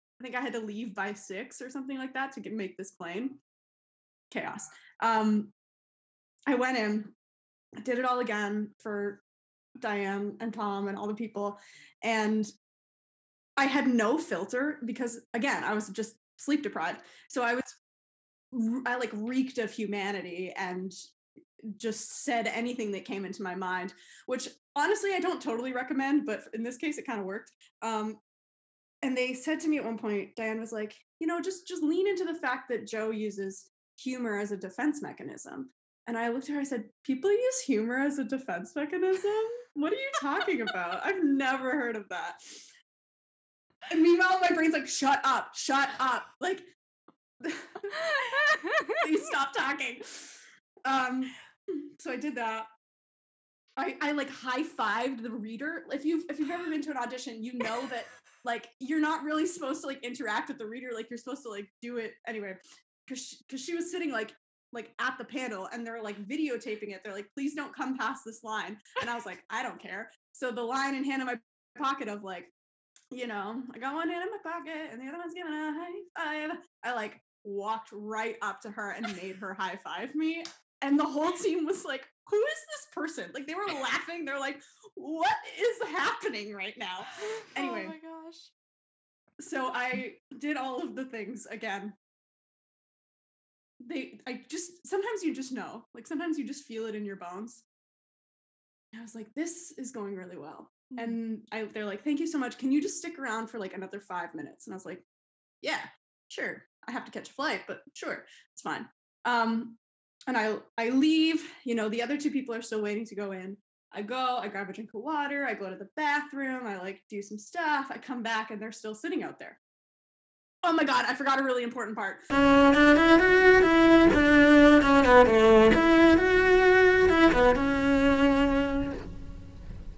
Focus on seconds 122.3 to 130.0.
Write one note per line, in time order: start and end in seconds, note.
122.30 122.74 C#4
122.74 122.96 D4
122.96 123.19 E4
123.19 123.62 F#4
123.62 124.08 E4
124.13 124.82 D4
124.82 125.05 C#4
125.05 125.25 B3
125.25 125.71 A3
125.74 126.17 E4
126.17 127.09 F#4
127.09 127.32 E4
127.32 127.55 B3
127.55 128.93 C#4